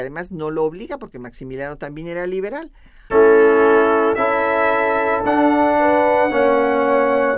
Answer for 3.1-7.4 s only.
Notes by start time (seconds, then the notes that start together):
3.10 A3 C#4 E4 A4
4.14 C#4 E4 A4 E5
5.24 D4 F#5
5.79 B4
6.30 A#3 C#4 C#5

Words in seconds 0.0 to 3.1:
además no lo obliga porque Maximiliano también era liberal,